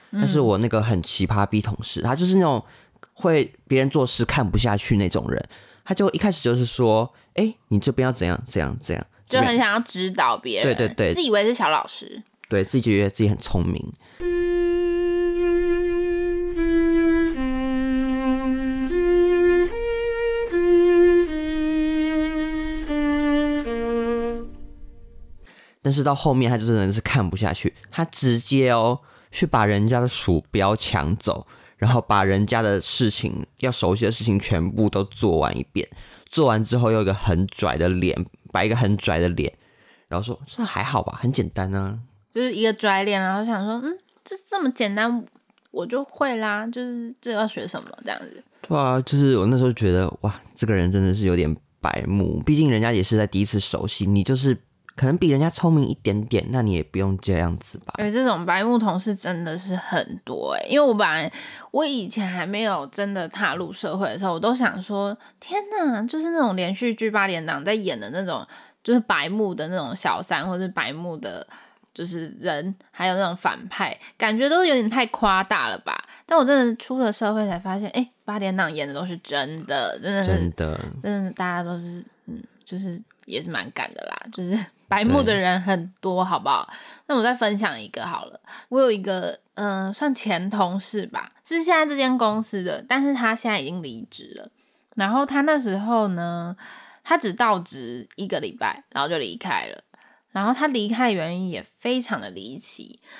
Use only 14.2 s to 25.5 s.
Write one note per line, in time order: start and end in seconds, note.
14.20 16.56 F4
16.56 17.34 E4
17.34 18.90 C4
18.90 19.69 F4
19.71 20.50 A#4
20.50 21.27 F4
21.27 22.84 D#4
22.87 23.64 D4
23.64 24.43 A#3